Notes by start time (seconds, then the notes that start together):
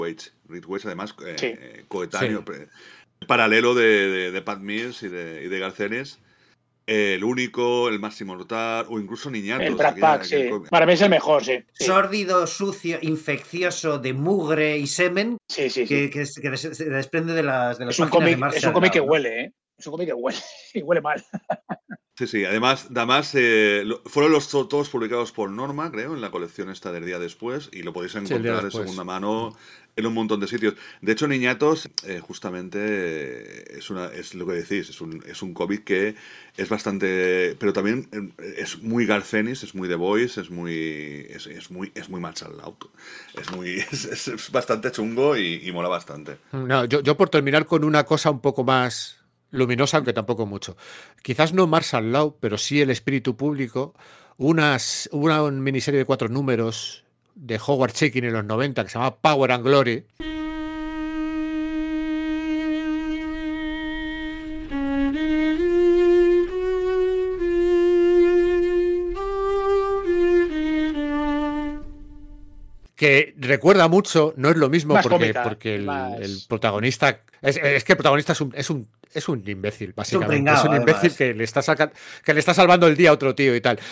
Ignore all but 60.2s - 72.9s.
60.20 D#4
64.70 C#4
65.13 D#4
65.57 F4
66.48 F#4
67.38 F4
69.15 G4
70.05 F4
70.49 D#4
70.93 D4